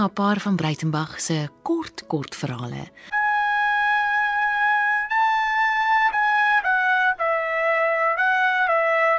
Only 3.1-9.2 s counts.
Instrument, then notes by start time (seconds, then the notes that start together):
trumpet
3.10 G#5
5.09 A5
6.11 G#5
6.63 F#5
7.18 E5
8.17 F#5
8.67 E5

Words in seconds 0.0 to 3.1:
'n paar van Breitenberg se kort kort verhale